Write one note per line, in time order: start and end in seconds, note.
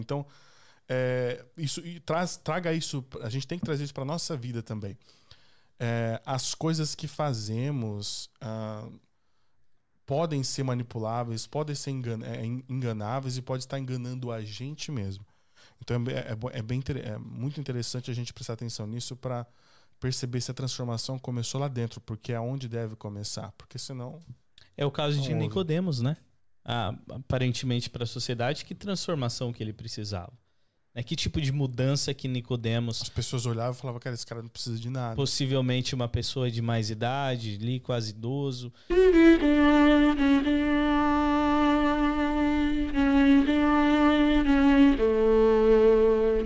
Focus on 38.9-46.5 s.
38.90 39.13 F#4
39.13 39.38 E4
39.41 40.16 D4
40.17 40.42 C#4
40.44 42.94 D4
42.94 43.44 C#4
43.46 44.45 D4
44.45 44.95 C#4
44.98 46.45 A3